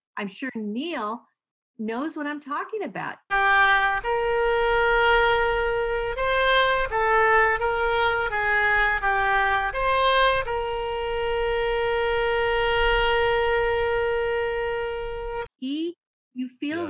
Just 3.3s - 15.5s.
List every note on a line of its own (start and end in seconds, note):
3.30 4.01 G4
4.03 6.16 A#4
6.16 6.87 C5
6.90 7.59 A4
7.59 8.30 A#4
8.30 9.01 G#4
9.01 9.72 G4
9.73 10.44 C5
10.45 15.45 A#4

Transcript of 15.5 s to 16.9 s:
He, you feel yeah.